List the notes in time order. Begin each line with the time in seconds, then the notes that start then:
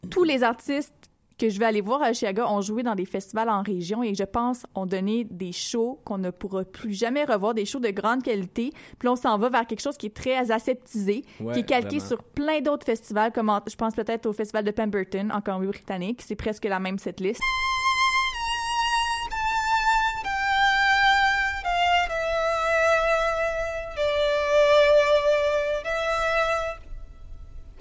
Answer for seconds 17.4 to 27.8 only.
17.40 C6
18.33 A#5
19.30 A5
20.23 G5
21.64 F5
22.08 E5
23.96 D5
25.83 E5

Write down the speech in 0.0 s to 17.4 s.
tous les artistes que je vais aller voir à Chiaga ont joué dans des festivals en région et je pense ont donné des shows qu'on ne pourra plus jamais revoir, des shows de grande qualité. Puis là, on s'en va vers quelque chose qui est très aseptisé, Ouais, qui est calqué vraiment. sur plein d'autres festivals, comme en- je pense peut-être au festival de Pemberton en Colombie-Britannique. C'est presque la même setlist.